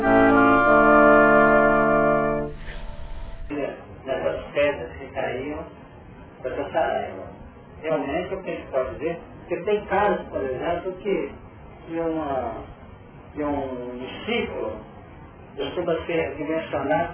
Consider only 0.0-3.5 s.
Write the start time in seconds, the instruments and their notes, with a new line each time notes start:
0.00 bassoon A2, clarinet C#4, oboe G4, flute E5
0.29 oboe F4, flute D5
0.63 bassoon D3, clarinet A3